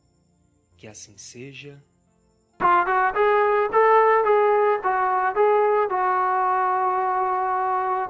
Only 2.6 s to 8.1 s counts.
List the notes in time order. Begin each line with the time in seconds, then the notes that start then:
2.60 F4
2.86 F#4
3.15 G#4
3.72 A4
4.24 G#4
4.83 F#4
5.35 G#4
5.89 F#4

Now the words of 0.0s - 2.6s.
Que assim seja.